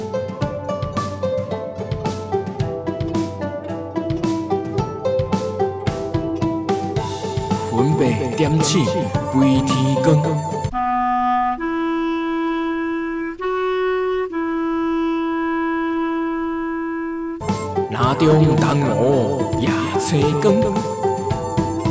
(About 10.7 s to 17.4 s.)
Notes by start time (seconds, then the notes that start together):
10.72 B3
11.57 E4
13.39 F#4
14.29 E4